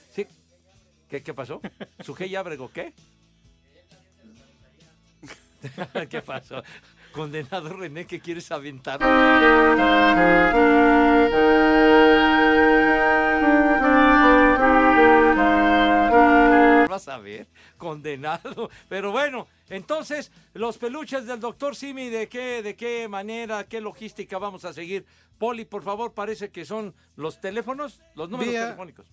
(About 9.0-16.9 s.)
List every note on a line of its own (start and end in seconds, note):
9.00 9.39 C4
9.00 10.53 D#4
9.00 9.76 G4
9.00 9.75 D#5
9.39 9.77 A#3
9.76 10.14 G#3
9.76 10.16 C5
9.76 11.30 F5
10.14 10.51 F3
10.14 10.54 G#4
10.51 11.28 A#3
10.51 11.30 D4
10.51 13.82 A#4
11.30 12.84 D#3
11.30 13.80 D#4
11.30 15.35 G5
12.84 13.41 D#4
13.41 13.78 D4
13.78 14.17 C4
13.78 14.57 D4
13.78 14.59 D5
14.20 14.55 B3
14.55 14.94 C4
14.55 16.12 D#4
14.55 15.35 G4
14.95 15.33 A#3
15.35 16.09 G#3
15.35 16.11 C5
15.35 16.87 F5
16.09 16.86 A#3
16.09 16.87 D4
16.09 16.50 A#4
16.50 16.87 G#4